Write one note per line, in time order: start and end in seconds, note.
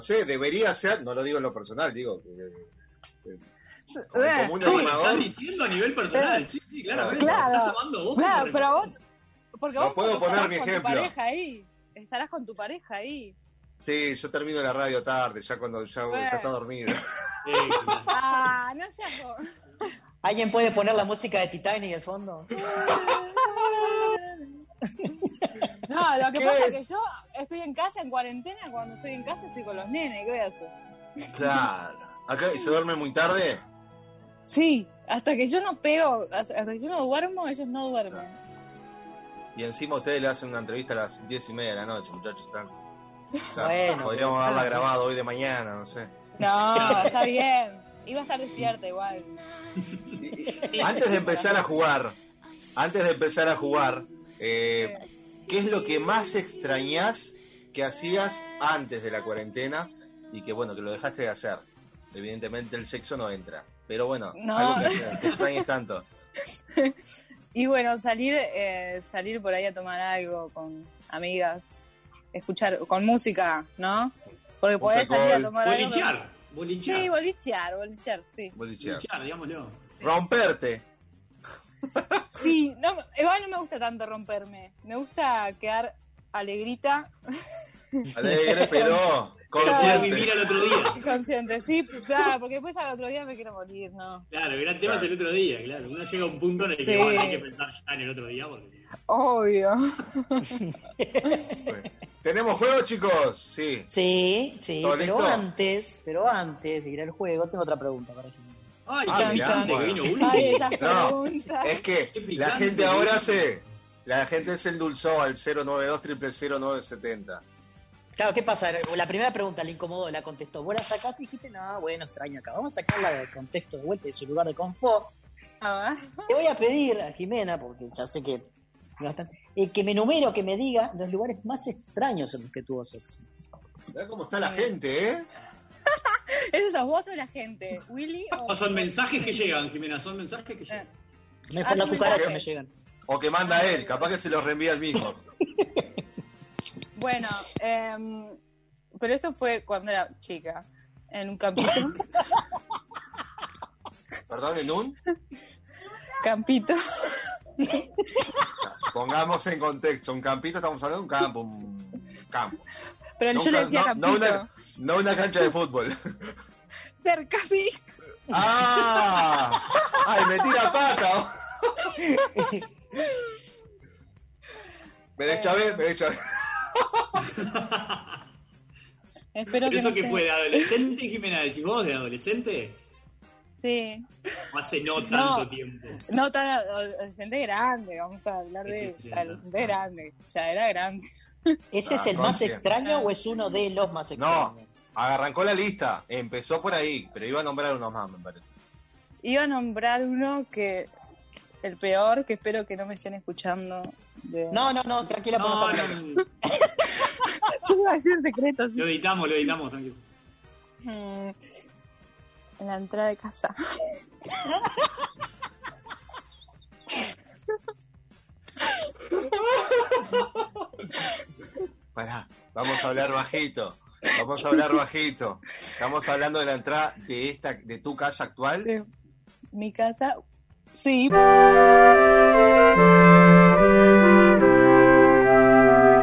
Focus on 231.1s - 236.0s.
231.10 231.95 B3
231.10 232.33 G4
231.10 232.33 D5
231.10 231.53 G5
231.53 231.93 F5
231.93 232.75 C4
231.93 232.76 E5
232.33 232.54 A4
232.33 233.56 C5
232.55 232.75 A#4
232.75 233.57 F3
232.75 233.58 A4
232.75 234.40 D5
233.56 234.39 G3
233.56 234.00 G4
233.56 234.38 B4
234.00 234.36 F4
234.36 236.02 C3
234.36 235.19 E4
234.36 236.02 G4
234.36 235.23 C5
235.24 235.62 C4
235.24 236.02 E5
235.62 236.02 B3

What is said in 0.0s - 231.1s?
sé, debería ser, no lo digo en lo personal, digo, eh, como Eh, un lo animador, estás diciendo a nivel personal. Sí, sí. Claro. Estás tomando vos Claro, como pero vos. Porque No vos puedo poner mi con ejemplo. tu pareja ahí. Estarás con tu pareja ahí. sí, yo termino la radio tarde, ya cuando ya, ya está dormido. Sí, claro. Ah, no seas. ¿Alguien puede poner la música de Titanic al fondo? No, lo que ¿Qué pasa es es? que yo estoy en casa en cuarentena. Cuando estoy en casa estoy con los nenes. ¿Qué voy a hacer? Claro. Acá, ¿Y se duerme muy tarde? Sí, hasta que yo no pego, hasta que yo no duermo, ellos no duermen. Y encima ustedes le hacen una entrevista a las diez y media de la noche, muchachos. Están... O sea, Bueno, podríamos haberla grabado hoy de mañana, no sé. No, está bien. Iba a estar despierta igual. Antes de empezar a jugar, antes de empezar a jugar, eh, ¿qué es lo que más extrañás que hacías antes de la cuarentena y que bueno, que lo dejaste de hacer? Evidentemente el sexo no entra, pero bueno, No. algo que, que extrañes tanto. Y bueno, salir, eh, salir por ahí a tomar algo con amigas, escuchar, con música, ¿no? Porque podés salir a tomar algo. Bolichear, bolichear. Sí, bolichear, bolichear, sí. Bolichear. Bolichear, digámoslo. Romperte. Sí, no, igual no me gusta tanto romperme. Me gusta quedar alegrita. Alegre, pero Pero vivir consciente. al otro día. Consciente, sí, ya, porque después al otro día me quiero morir, ¿no? Claro, el gran tema es el otro día, claro. Uno llega a un punto en el que Sí. bueno, hay que pensar ya en el otro día porque Obvio. ¿Tenemos juego, chicos? Sí. Sí, sí, ¿Todo pero listo? antes, pero antes de ir al juego, tengo otra pregunta para Jimena. Ay, Ah, mirá, picante que vino último. Ay, esas No, preguntas. es que Qué la picante, gente ahora se... La gente se endulzó al 092 0970 Claro, ¿qué pasa? La primera pregunta le incomodó, la contestó. Vos la sacaste y dijiste, no, bueno, extraño acá. Vamos a sacarla del contexto de vuelta de su lugar de confort. Te voy a pedir a Jimena, porque ya sé que bastante, eh, que me enumere o que me diga los lugares más extraños en los que tuvo sexo. Mirá cómo está la gente, ¿eh? ¿Es sos vos o la gente? ¿Willy o.? Son mensajes que llegan, Jimena, son mensajes que llegan. Mejor Ah, las cucarachas me llegan. O que manda él, capaz que se los reenvía el mismo. Bueno, em, pero esto fue cuando era chica, en un campito. Perdón, en un... campito. Pongamos en contexto, un campito, estamos hablando de un campo, un campo. Pero No yo le decía no, campito. no una, no una cancha de fútbol. Cerca, sí. ¡Ah! ¡Ay, me tira pata! Me deschavé, me deschavé. Espero que ¿Eso no que te- fue de adolescente, Jimena? ¿Decís vos de adolescente? Sí. ¿O hace no tanto No. tiempo? No tan adolescente grande, vamos a hablar de Sí, sí, adolescente grande. Ya era grande. ¿Ese es Ah, el más extraño o es uno de los más No, extraños? arrancó la lista, empezó por ahí, pero iba a nombrar unos más, me parece. Iba a nombrar uno que. El peor, que espero que no me estén escuchando. De- No, no, no, tranquila, por No, no, no, Yo iba a decir secretos. lo editamos, lo editamos, tranquilo. Mm, En la entrada de casa. Pará, vamos a hablar bajito. Vamos a hablar bajito. Estamos hablando de la entrada de esta, de tu casa actual. Mi casa, sí,